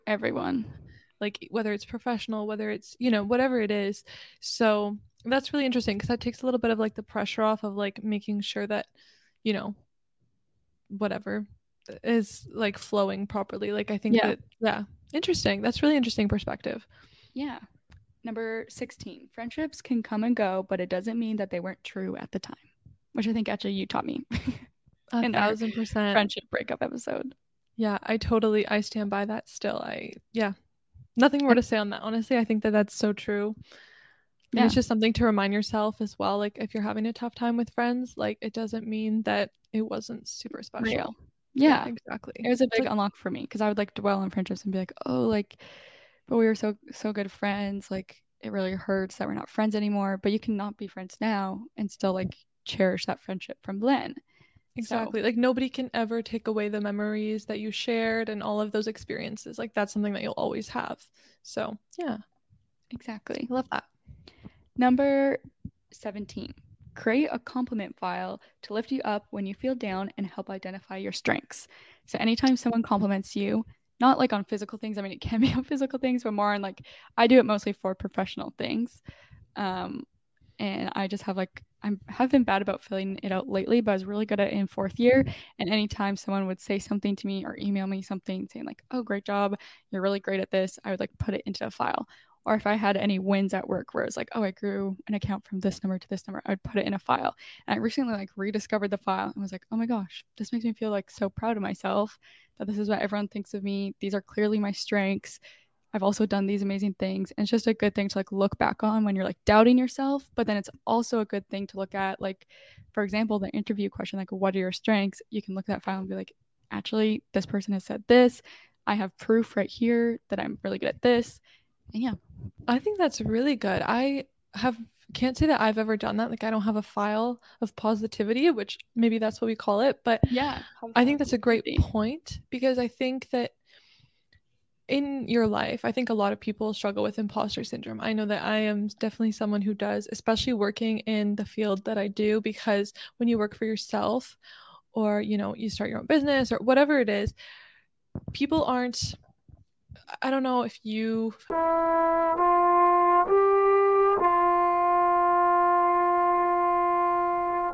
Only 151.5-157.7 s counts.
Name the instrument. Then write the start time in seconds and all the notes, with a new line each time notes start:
trombone
151.50 E4
152.36 F4
153.27 G4
154.19 F4